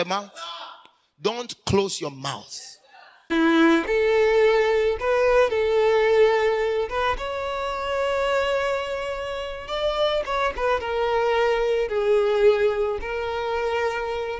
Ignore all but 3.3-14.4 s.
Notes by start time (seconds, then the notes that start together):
3.30 E4
3.86 A4
4.99 B4
5.50 A4
6.89 B4
7.17 C#5
9.67 D5
10.25 C#5
10.56 B4
10.80 A#4
11.88 G#4
13.00 A#4